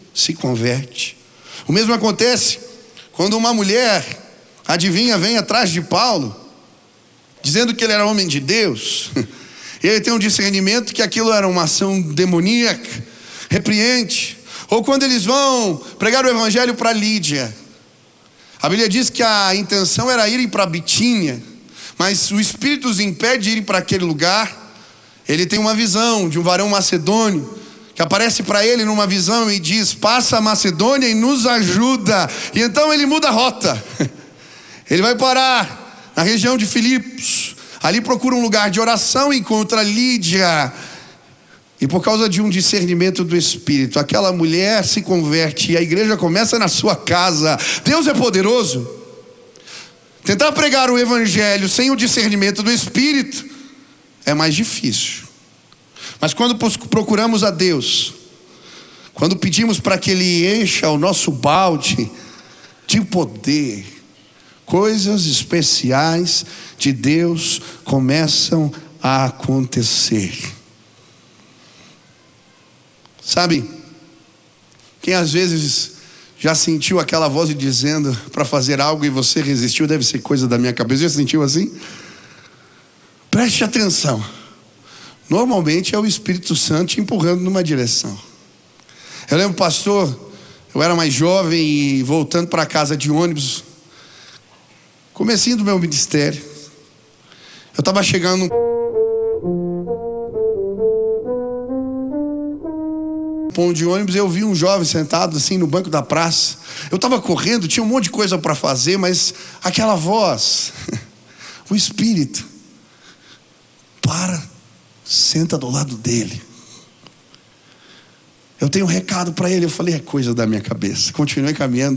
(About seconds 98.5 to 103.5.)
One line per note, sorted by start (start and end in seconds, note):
98.50 98.92 A#3
98.92 99.38 A3
99.43 99.86 F3
99.86 100.31 A#3
100.33 100.54 A3
100.54 100.77 G3
100.77 101.23 A3
101.24 101.67 B3
101.67 102.10 C4
102.10 102.56 D4
102.63 103.50 D#4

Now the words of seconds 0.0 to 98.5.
se converte. O mesmo acontece quando uma mulher, adivinha, vem atrás de Paulo, dizendo que ele era homem de Deus, e ele tem um discernimento que aquilo era uma ação demoníaca, repreende. Ou quando eles vão pregar o evangelho para Lídia, a Bíblia diz que a intenção era irem para Bitínia, mas o Espírito os impede de ir para aquele lugar. Ele tem uma visão de um varão macedônio que aparece para ele numa visão e diz: Passa a Macedônia e nos ajuda. E então ele muda a rota. Ele vai parar na região de Filipos. Ali procura um lugar de oração, encontra Lídia. E por causa de um discernimento do Espírito, aquela mulher se converte e a igreja começa na sua casa. Deus é poderoso. Tentar pregar o Evangelho sem o discernimento do Espírito é mais difícil. Mas quando procuramos a Deus, quando pedimos para que Ele encha o nosso balde de poder, coisas especiais de Deus começam a acontecer. Sabe, quem às vezes já sentiu aquela voz dizendo para fazer algo e você resistiu, deve ser coisa da minha cabeça. Já sentiu assim? Preste atenção. Normalmente é o Espírito Santo te empurrando numa direção. Eu lembro, pastor, eu era mais jovem e voltando para casa de ônibus, comecinho do meu ministério. Eu estava chegando num